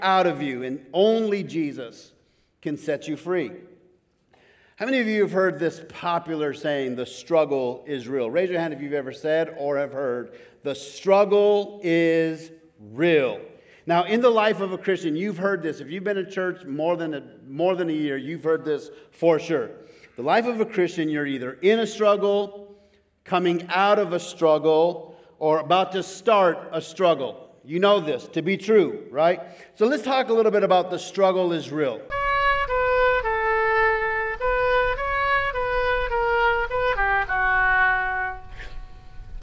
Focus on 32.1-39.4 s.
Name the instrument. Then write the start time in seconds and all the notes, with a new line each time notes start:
oboe
32.10 C#5
32.67 B4
33.23 A4
34.40 B4
34.96 C#5
35.53 B4
36.10 A#4
36.69 B4
36.96 G4
37.27 F#4